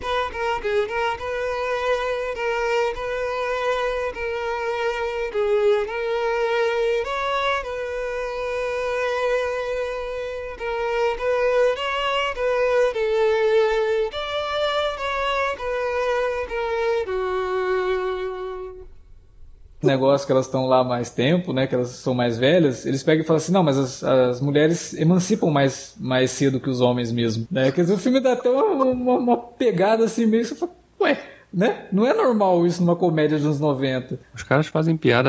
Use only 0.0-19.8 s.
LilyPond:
\new Staff \with { instrumentName = "violin" } { \time 4/4 \tempo 4 = 102 b'8 ais'8 gis'8 ais'8 b'2 | ais'4 b'2 ais'4~ | ais'4 gis'4 ais'2 | cis''4 b'2.~ |
b'2 ais'4 b'4 | cis''4 b'4 a'2 | d''4. cis''4 b'4. | ais'4 fis'2. | }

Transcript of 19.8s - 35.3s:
negócio que elas estão lá há mais tempo, né, que elas são mais velhas, eles pegam e falam assim: não, mas as, as mulheres emancipam mais, mais cedo que os homens mesmo. Né? Quer dizer, o filme dá até uma, uma, uma pegada assim meio. Você fala, ué né? Não é normal isso numa comédia dos anos 90. Os caras fazem piada